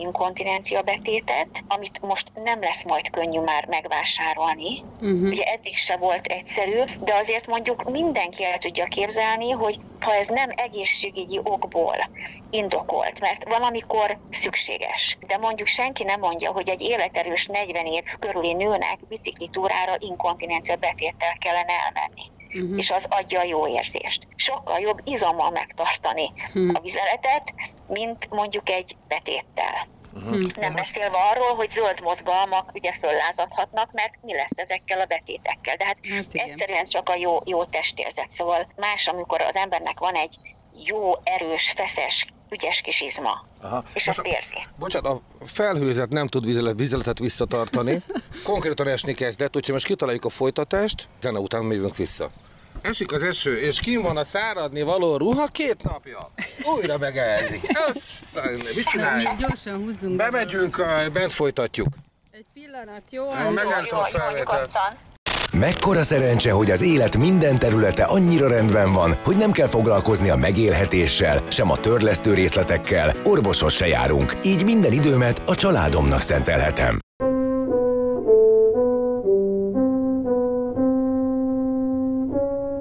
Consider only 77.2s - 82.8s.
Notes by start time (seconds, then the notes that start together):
77.20 C4
77.69 B3
78.25 A3
78.73 B3
79.23 G3
79.74 C4
80.24 B3
80.75 C4
82.31 C#4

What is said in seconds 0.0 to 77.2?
inkontinencia betétet, amit most nem lesz majd könnyű már megvásárolni. Uh-huh. Ugye eddig se volt egyszerű, de azért mondjuk mindenki el tudja képzelni, hogy ha ez nem egészségügyi okból indokolt, mert valamikor szükséges. De mondjuk senki nem mondja, hogy egy életerős 40 év körüli nőnek biciklitúrára inkontinencia betéttel kellene elmenni. Uh-huh. és az adja a jó érzést. Sokkal jobb izommal megtartani uh-huh. a vizeletet, mint mondjuk egy betéttel. Uh-huh. Nem beszélve arról, hogy zöld mozgalmak ugye föllázadhatnak, mert mi lesz ezekkel a betétekkel. De hát, hát egyszerűen csak a jó, jó testérzet. Szóval más, amikor az embernek van egy jó, erős, feszes, ügyes kis izma. Aha. És Most ezt érzi. Bocsánat, a felhőzet nem tud vizelet, vizeletet visszatartani. Konkrétan esni kezdett, úgyhogy most kitaláljuk a folytatást, zene után megyünk vissza. Esik az eső, és kim van a száradni való ruha két napja. Újra megelzik. mit csináljunk? Gyorsan húzzunk. Bemegyünk, bent folytatjuk. Egy pillanat, jó? Jó, megálltam a felvételt. Mekkora szerencse, hogy az élet minden területe annyira rendben van, hogy nem kell foglalkozni a megélhetéssel, sem a törlesztő részletekkel, orvoshoz se járunk, így minden időmet a családomnak szentelhetem.